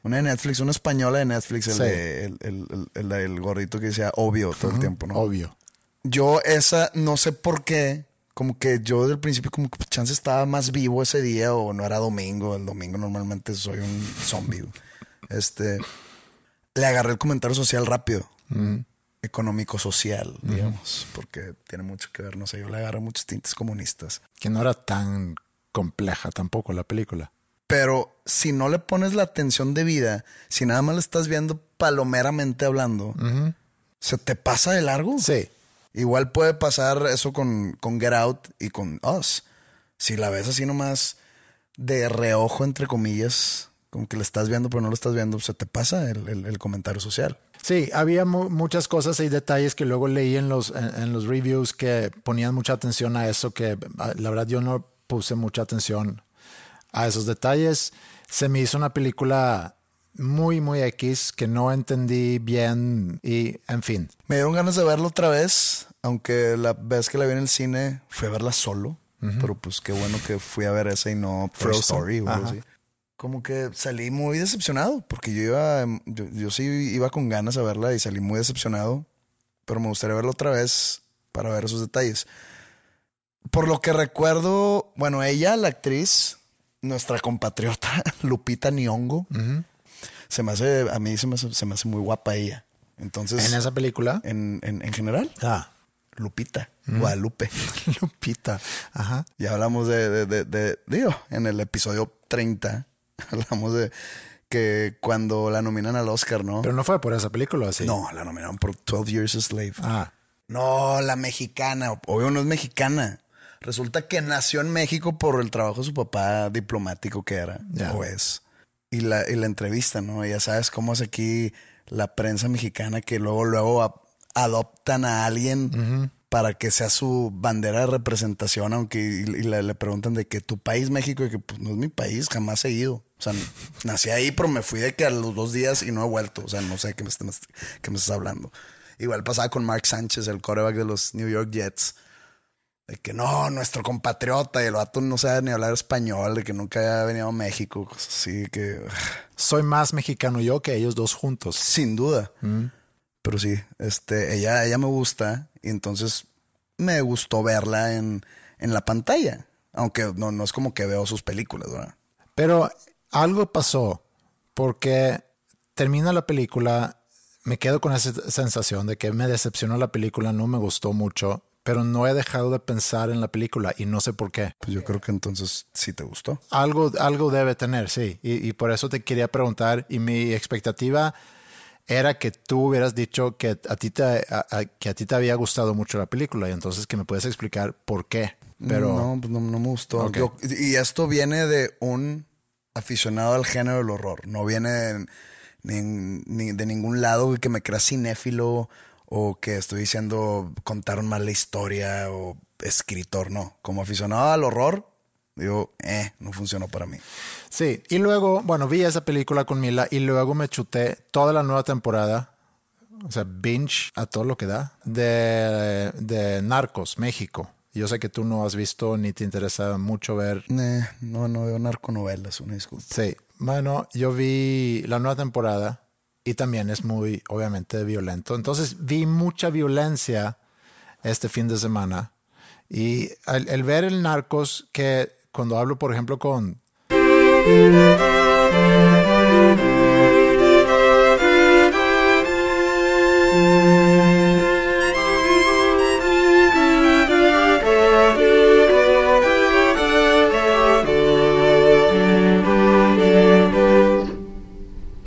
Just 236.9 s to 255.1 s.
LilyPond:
<<
  \new Staff \with { instrumentName = "violin" } { \time 4/4 \tempo 4 = 112 c''4. d''8 e''4 d''4~ | d''4 c''4. d''8 e''4 | f''4 g''4 a''2~ | a''2~ a''8. ais''16 c'''4~ |
c'''8 ais''8 a''4. g''8 f''4 | e''4 d''2 g''4 | fis''4 e''4 d''2~ | d''4 b'4 d''4 b'4 | }
  \new Staff \with { instrumentName = "violin" } { \time 4/4 g'4 a'8 b'8 c''2 | b'4 g'2 c''4 | b'4 c''2.~ | c''1~ |
c''2 e''4 d''4 | cis''4 a'4 b'4. cis''8 | d''4 cis''4 a'2~ | a'4 g'4 a'4 g'4 | }
  \new Staff \with { instrumentName = "viola" } { \time 4/4 e'4 f'4 g'4 a'4 | g'8 f'8 e'4. f'8 g'4 | f'4 g'4 f'2~ | f'2. g'8 f'8 |
g'4 f'4 e'4 f'8 g'8 | a'4 fis'2 g'4 | a'4. g'8 fis'2 | d'1 | }
  \new Staff \with { instrumentName = "cello" } { \time 4/4 c'4 f4 c'4 f4 | g4 c4 c'2 | d'4 e'4 f'2 | f2 f'4 e'4~ |
e'4 f'4 cis'4 d'4 | a4 d'4 b4 e'4 | d'4 a4 d2 | fis4 g4 fis4 g4 | }
>>